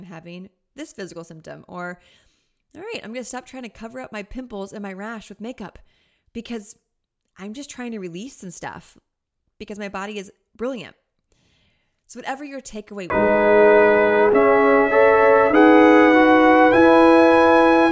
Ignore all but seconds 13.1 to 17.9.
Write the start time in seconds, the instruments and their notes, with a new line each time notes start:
13.10 tuba G#3, trombone D#4, horn G#4, trumpet B4
14.32 tuba C#4, trombone C#4, trumpet E5
14.90 trombone A4, horn C#5
15.50 tuba D#4, trombone G#4, horn B4, trumpet F#5
16.13 trombone F#4
16.71 trombone E4, tuba E4, trumpet G#5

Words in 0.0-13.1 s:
having this physical symptom or all right, I'm going to stop trying to cover up my pimples and my rash with makeup because I'm just trying to release some stuff because my body is brilliant. So, whatever your takeaway